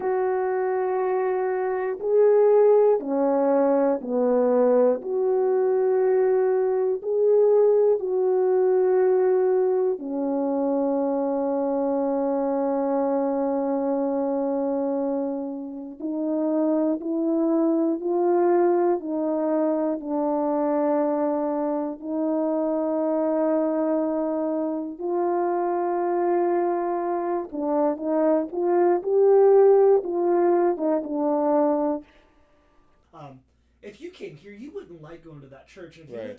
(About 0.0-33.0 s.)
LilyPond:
\new Staff \with { instrumentName = "horn" } { \time 4/4 \tempo 4 = 60 fis'2 gis'4 cis'4 | b4 fis'2 gis'4 | fis'2 cis'2~ | cis'1 |
dis'4 e'4 f'4 dis'4 | d'2 dis'2~ | dis'4 f'2~ f'8 d'8 | dis'8 f'8 g'4 f'8. dis'16 d'4 | }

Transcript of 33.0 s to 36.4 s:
Um, if you came here, you wouldn't like going to that church, and if you went